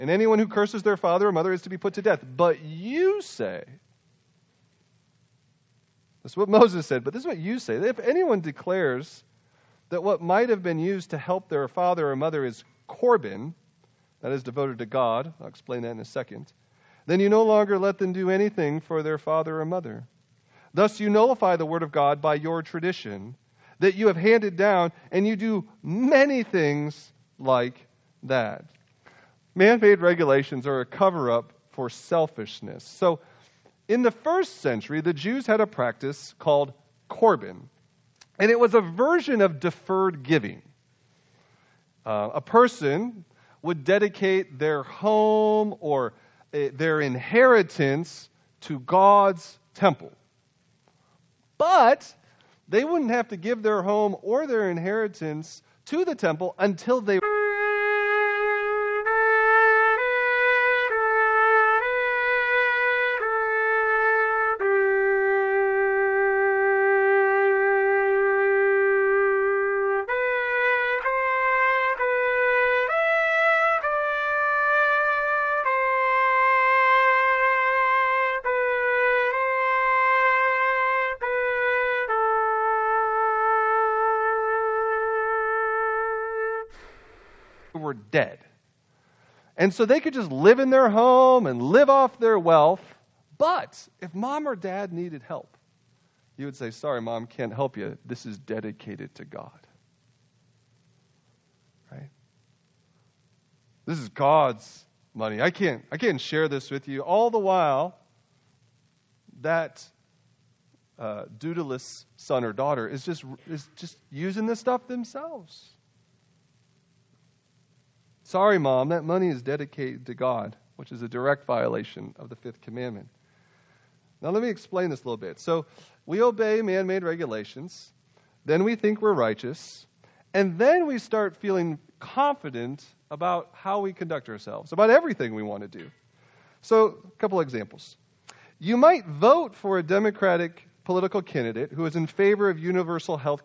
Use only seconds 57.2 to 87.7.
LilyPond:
\new Staff \with { instrumentName = "trumpet" } { \time 4/4 \tempo 4 = 65 gis'2 a'4 b'4 | a'4 b'4. a'4. | g'1~ | g'2 b'4 c''4 |
b'4 e''4 d''2 | c''2. b'4 | c''2 b'4 a'4~ | a'1 | }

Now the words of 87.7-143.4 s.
were dead. And so they could just live in their home and live off their wealth. But if mom or dad needed help, you would say, Sorry, mom, can't help you. This is dedicated to God. Right? This is God's money. I can't, I can't share this with you. All the while, that uh, son or daughter is just, is just using this stuff themselves. Sorry, mom, that money is dedicated to God, which is a direct violation of the fifth commandment. Now, let me explain this a little bit. So, we obey man made regulations, then we think we're righteous, and then we start feeling confident about how we conduct ourselves, about everything we want to do. So, a couple examples. You might vote for a Democratic political candidate who is in favor of universal health